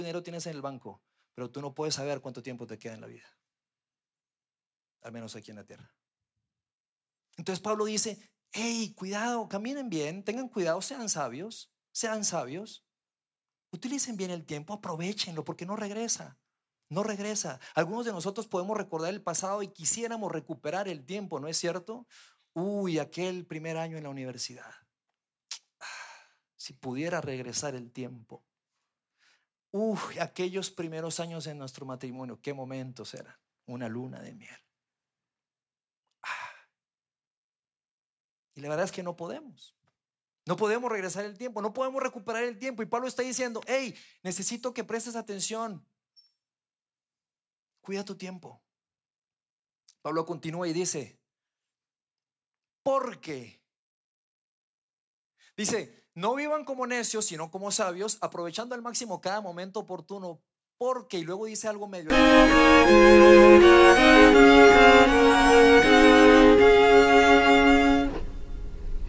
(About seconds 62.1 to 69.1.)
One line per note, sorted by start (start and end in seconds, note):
62.10 62.47 C4
62.10 62.84 D#4
62.10 62.47 D#5
62.10 63.59 G#5
62.48 62.88 A#3
62.48 62.85 C#5
62.84 63.61 G#3
62.84 63.95 F4
62.84 63.60 C5
63.61 63.96 A#3
63.61 63.96 C#5
63.61 64.34 F#5
63.96 64.32 C4
63.96 64.33 D#4
63.96 64.14 D#5
64.14 65.07 G#4
64.32 64.69 C#4
64.32 65.81 C#4
64.32 65.07 F5
64.74 65.08 C4
65.07 65.82 A#3
65.07 65.82 A#4
65.07 66.55 F#5
65.82 66.57 C4
65.82 66.57 D#4
65.82 68.05 G#4
66.57 68.05 C#4
66.57 68.09 C#4
66.57 68.07 F5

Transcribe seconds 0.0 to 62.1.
dinero tienes en el banco, pero tú no puedes saber cuánto tiempo te queda en la vida. Al menos aquí en la tierra. Entonces Pablo dice, hey, cuidado, caminen bien, tengan cuidado, sean sabios, sean sabios. Utilicen bien el tiempo, aprovechenlo porque no regresa no regresa. Algunos de nosotros podemos recordar el pasado y quisiéramos recuperar el tiempo, ¿no es cierto? Uy, aquel primer año en la universidad. Si pudiera regresar el tiempo. Uy, aquellos primeros años en nuestro matrimonio, qué momentos eran. Una luna de miel. Y la verdad es que no podemos. No podemos regresar el tiempo, no podemos recuperar el tiempo. Y Pablo está diciendo, hey, necesito que prestes atención. Cuida tu tiempo. Pablo continúa y dice, porque, dice, no vivan como necios, sino como sabios, aprovechando al máximo cada momento oportuno, porque, y luego dice algo medio